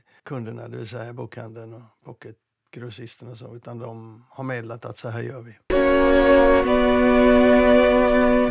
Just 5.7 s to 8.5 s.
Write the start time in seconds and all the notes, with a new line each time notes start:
5.70 A#3 C#4 F#4 C#5
6.64 B3 D5